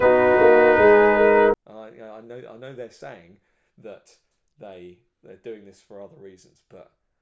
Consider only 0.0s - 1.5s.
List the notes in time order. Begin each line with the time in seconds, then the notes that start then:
0.00 B3 D#4 F#4 B4
0.40 A#3
0.77 G#3 G#4
1.17 A#4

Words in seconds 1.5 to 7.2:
And I, I know I know they're saying that they they're doing this for other reasons, but